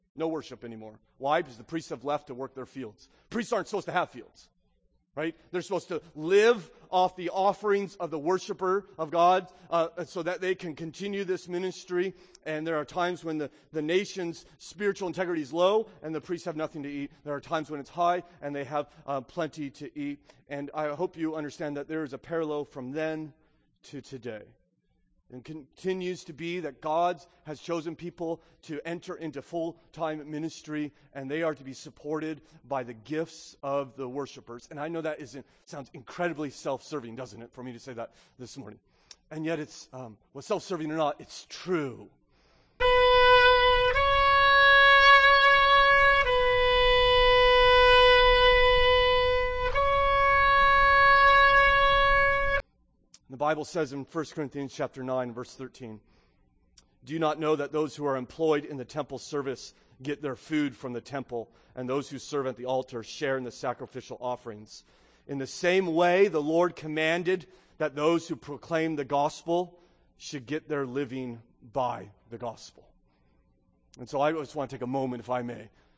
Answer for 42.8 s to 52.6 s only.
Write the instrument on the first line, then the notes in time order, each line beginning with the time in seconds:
oboe
42.80 B4
43.94 C#5
46.25 B4
49.73 C#5